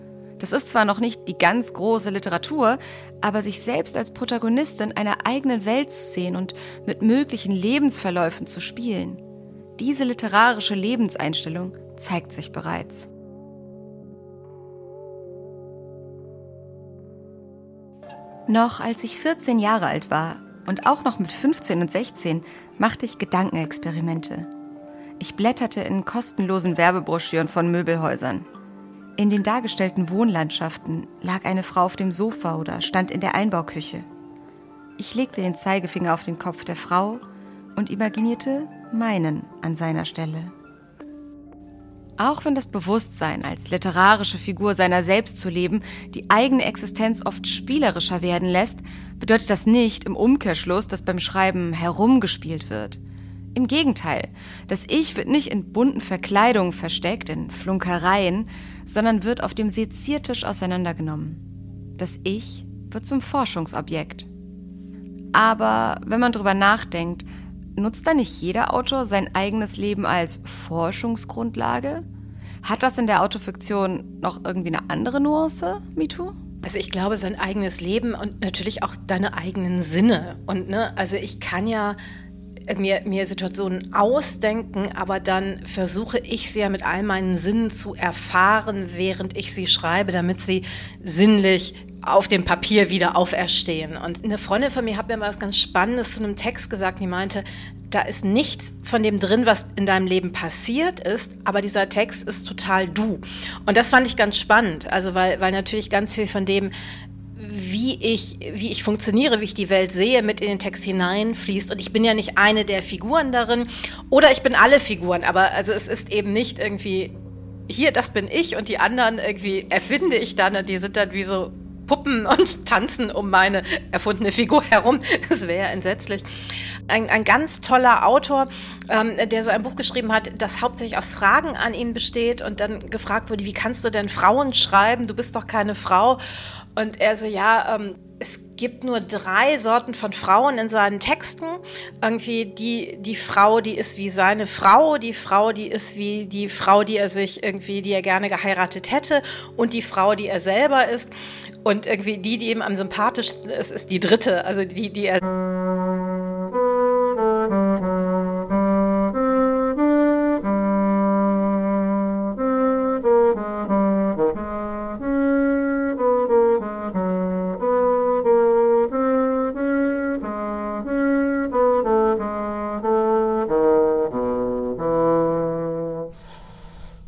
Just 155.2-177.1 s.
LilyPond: \new Staff \with { instrumentName = "bassoon" } { \time 4/4 \tempo 4 = 92 fis2 b4 a8 g8 | fis4 g4 c'4 d'4 | g2. c'4 | ais8 gis8 g8. dis16 gis4 cis'4~ |
cis'8 b8 ais8 gis8 fis4 b4 | ais4 c'4 cis'4 gis4 | cis'4 b8 a8 gis4 a4 | dis4 b,4 e2 | }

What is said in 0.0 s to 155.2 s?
Das ist zwar noch nicht die ganz große Literatur, aber sich selbst als Protagonistin einer eigenen Welt zu sehen und mit möglichen Lebensverläufen zu spielen. Diese literarische Lebenseinstellung zeigt sich bereits. Noch als ich 14 Jahre alt war und auch noch mit 15 und 16 machte ich Gedankenexperimente. Ich blätterte in kostenlosen Werbebroschüren von Möbelhäusern. In den dargestellten Wohnlandschaften lag eine Frau auf dem Sofa oder stand in der Einbauküche. Ich legte den Zeigefinger auf den Kopf der Frau und imaginierte meinen an seiner Stelle. Auch wenn das Bewusstsein, als literarische Figur seiner selbst zu leben, die eigene Existenz oft spielerischer werden lässt, bedeutet das nicht im Umkehrschluss, dass beim Schreiben herumgespielt wird. Im Gegenteil, das Ich wird nicht in bunten Verkleidungen versteckt, in Flunkereien, sondern wird auf dem Seziertisch auseinandergenommen. Das Ich wird zum Forschungsobjekt. Aber wenn man drüber nachdenkt, nutzt da nicht jeder Autor sein eigenes Leben als Forschungsgrundlage? Hat das in der Autofiktion noch irgendwie eine andere Nuance, MeToo? Also ich glaube, sein eigenes Leben und natürlich auch deine eigenen Sinne. Und ne, also ich kann ja mir, mir Situationen ausdenken, aber dann versuche ich sie ja mit all meinen Sinnen zu erfahren, während ich sie schreibe, damit sie sinnlich auf dem Papier wieder auferstehen. Und eine Freundin von mir hat mir mal was ganz Spannendes zu einem Text gesagt, die meinte, da ist nichts von dem drin, was in deinem Leben passiert ist, aber dieser Text ist total du. Und das fand ich ganz spannend, also weil, weil natürlich ganz viel von dem, wie ich, wie ich funktioniere, wie ich die Welt sehe, mit in den Text hineinfließt. Und ich bin ja nicht eine der Figuren darin oder ich bin alle Figuren, aber also es ist eben nicht irgendwie hier, das bin ich und die anderen irgendwie erfinde ich dann und die sind dann wie so Puppen und tanzen um meine erfundene Figur herum. Das wäre ja entsetzlich. Ein, ein ganz toller Autor, ähm, der so ein Buch geschrieben hat, das hauptsächlich aus Fragen an ihn besteht und dann gefragt wurde, wie kannst du denn Frauen schreiben? Du bist doch keine Frau. Und er so, ja, ähm, es gibt nur drei Sorten von Frauen in seinen Texten. Irgendwie die, die Frau, die ist wie seine Frau, die Frau, die ist wie die Frau, die er sich irgendwie, die er gerne geheiratet hätte und die Frau, die er selber ist. Und irgendwie die, die ihm am sympathischsten ist, ist die dritte, also die, die er